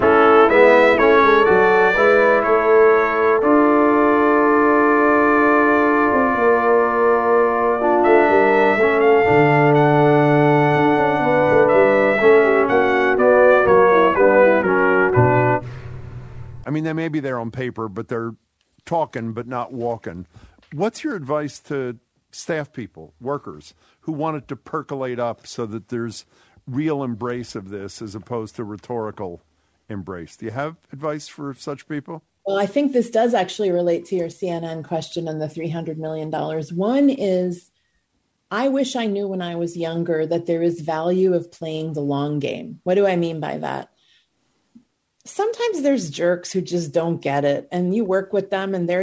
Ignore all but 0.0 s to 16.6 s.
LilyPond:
<<
  \new Staff \with { instrumentName = "trumpet" } { \time 4/4 \tempo 4 = 123 a'4 e''4 cis''4 d''4~ | d''4 cis''2 d''4~ | d''1~ | d''1~ |
d''8 e''2 f''4. | fis''1 | e''2 fis''4 d''4 | cis''4 b'4 ais'4 b'4 | }
  \new Staff \with { instrumentName = "horn" } { \time 4/4 e'2~ e'8 a'4. | b'4 a'2.~ | a'1~ | a'4 ais'2. |
f'4 ais'4 a'2~ | a'2. b'4~ | b'4 a'8 g'8 fis'2~ | fis'8 e'8 d'8 e'8 fis'2 | }
  \new Staff \with { instrumentName = "trombone" } { \time 4/4 cis'4 b4 cis'4 fis'4 | e'2. f'4~ | f'1~ | f'1 |
d'2 cis'4 d'4~ | d'1~ | d'4 cis'2 b4 | ais4 b4 cis'4 d'4 | }
  \new Staff \with { instrumentName = "tuba" } { \time 4/4 a4 gis4 a8 gis8 fis4 | gis4 a2 d'4~ | d'1~ | d'8 c'8 ais2.~ |
ais8 a8 g4 a4 d4~ | d2 d'8 cis'8 b8 a8 | g4 a4 ais4 b4 | fis4 g4 fis4 b,4 | }
>>